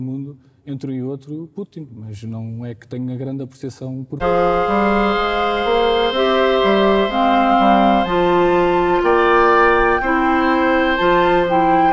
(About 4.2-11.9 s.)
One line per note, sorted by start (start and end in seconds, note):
4.20 4.66 F3
4.20 6.15 G#4
4.20 9.01 C5
4.20 6.13 F5
4.67 5.15 G3
5.16 5.64 G#3
5.64 6.11 A#3
6.11 6.60 C4
6.11 7.09 G4
6.11 7.11 E5
6.63 7.08 G3
7.08 7.56 G#3
7.08 8.06 C4
7.08 8.04 F5
7.59 8.04 G3
8.04 9.01 F3
8.04 10.00 F4
8.04 9.01 A5
9.02 9.99 A#3
9.02 10.01 D5
9.02 10.96 G5
10.00 10.97 C4
10.00 10.98 E4
10.00 11.92 C5
10.96 11.92 F3
10.96 11.46 F4
10.96 11.45 A5
11.48 11.92 E4
11.48 11.92 G5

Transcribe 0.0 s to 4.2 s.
o mundo entre um e outro Putin, mas não é que tenha grande apreciação por